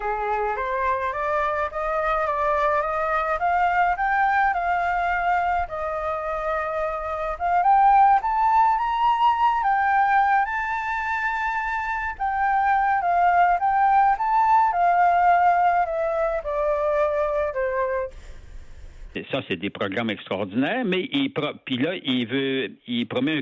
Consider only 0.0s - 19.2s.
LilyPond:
\new Staff \with { instrumentName = "flute" } { \time 4/4 \tempo 4 = 106 gis'4 c''4 d''4 dis''4 | d''4 dis''4 f''4 g''4 | f''2 dis''2~ | dis''4 f''8 g''4 a''4 ais''8~ |
ais''4 g''4. a''4.~ | a''4. g''4. f''4 | g''4 a''4 f''2 | e''4 d''2 c''4 | }